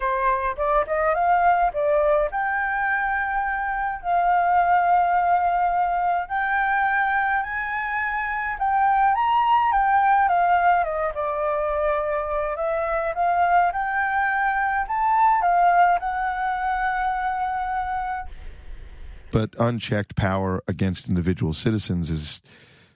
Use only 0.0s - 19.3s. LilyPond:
\new Staff \with { instrumentName = "flute" } { \time 4/4 \tempo 4 = 105 c''4 d''8 dis''8 f''4 d''4 | g''2. f''4~ | f''2. g''4~ | g''4 gis''2 g''4 |
ais''4 g''4 f''4 dis''8 d''8~ | d''2 e''4 f''4 | g''2 a''4 f''4 | fis''1 | }